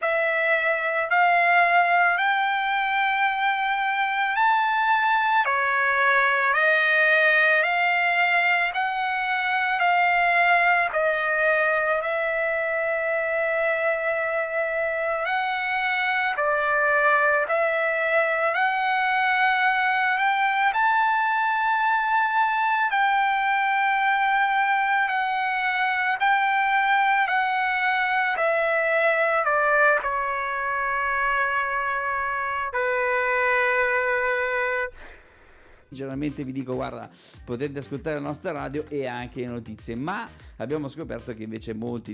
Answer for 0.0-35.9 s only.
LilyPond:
\new Staff \with { instrumentName = "trumpet" } { \time 4/4 \tempo 4 = 55 e''4 f''4 g''2 | a''4 cis''4 dis''4 f''4 | fis''4 f''4 dis''4 e''4~ | e''2 fis''4 d''4 |
e''4 fis''4. g''8 a''4~ | a''4 g''2 fis''4 | g''4 fis''4 e''4 d''8 cis''8~ | cis''2 b'2 | }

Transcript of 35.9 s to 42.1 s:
generalmente vi dico, guarda, potete ascoltare la nostra radio e anche le notizie, ma abbiamo scoperto che invece molti